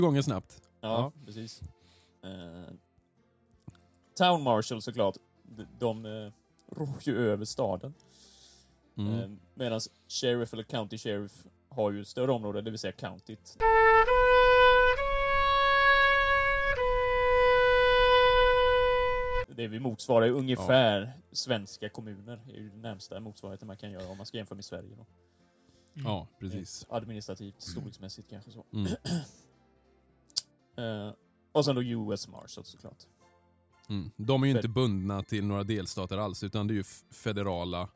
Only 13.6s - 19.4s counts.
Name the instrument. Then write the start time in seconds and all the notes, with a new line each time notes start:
oboe
13.60 A4
14.06 B4
14.96 C#5
16.76 B4